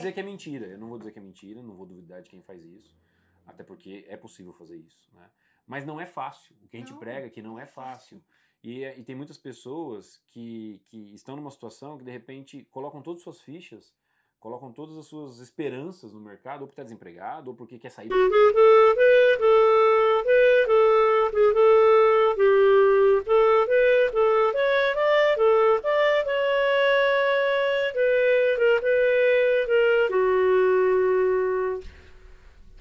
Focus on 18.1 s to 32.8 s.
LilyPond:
\new Staff \with { instrumentName = "clarinet" } { \time 4/4 \tempo 4 = 140 fis'8 gis'8 a'4 b'4 a'4~ | a'4 b'4 a'4. gis'8 | a'2 g'2 | a'4 b'4 a'4 cis''4 |
d''4 a'4 d''4 cis''4~ | cis''2. b'4~ | b'8 ais'8 b'2 ais'4 | fis'1 | }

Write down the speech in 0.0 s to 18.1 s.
dizer que é mentira, eu não vou dizer que é mentira, não vou duvidar de quem faz isso, até porque é possível fazer isso, né? Mas não é fácil, o que a gente Não, prega que não é fácil. E, e tem muitas pessoas que, que estão numa situação que de repente colocam todas as suas fichas, colocam todas as suas esperanças no mercado, ou porque está desempregado, ou porque quer sair